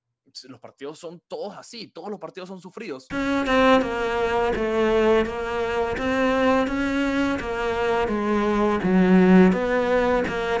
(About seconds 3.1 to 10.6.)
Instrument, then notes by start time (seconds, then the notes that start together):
cello
3.11 C#4
3.46 C4
3.81 A#3
4.55 A3
5.25 A#3
5.97 C4
6.67 C#4
7.39 A#3
8.08 G#3
8.83 F#3
9.52 B3
10.28 A#3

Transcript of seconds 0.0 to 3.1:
los partidos son todos así, todos los partidos son sufridos.